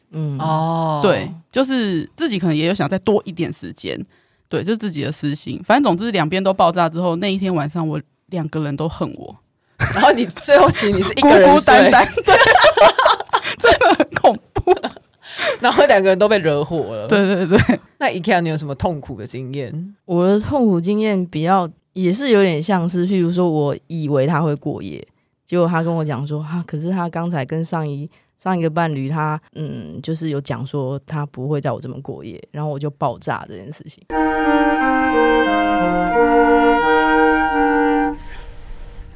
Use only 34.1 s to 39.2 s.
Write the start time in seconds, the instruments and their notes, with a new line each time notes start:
34.10 bassoon D#4, clarinet D#4, oboe A#4, flute G5
34.42 bassoon D4
34.79 bassoon C4, oboe C5
35.11 bassoon A#3
35.45 bassoon G#3, flute F5
35.78 bassoon F3
36.11 bassoon A#3, clarinet D4, oboe A#4
36.80 bassoon D#3, clarinet D#4, flute G5
37.48 clarinet D4